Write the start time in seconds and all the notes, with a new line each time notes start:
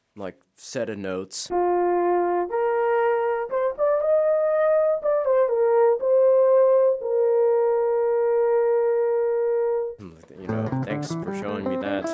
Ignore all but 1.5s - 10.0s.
1.50 F4
2.49 A#4
3.50 C5
3.77 D5
4.01 D#5
5.02 D5
5.25 C5
5.48 A#4
6.00 C5
7.01 A#4